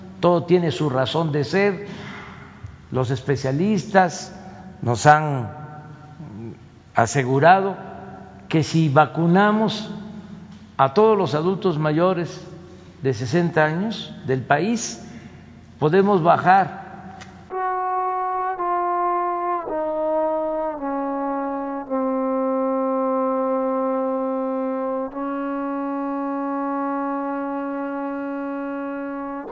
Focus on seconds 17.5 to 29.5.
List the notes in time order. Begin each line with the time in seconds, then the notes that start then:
17.50 F#4
18.58 F4
19.68 D#4
20.77 C#4
21.86 C4
25.11 C#4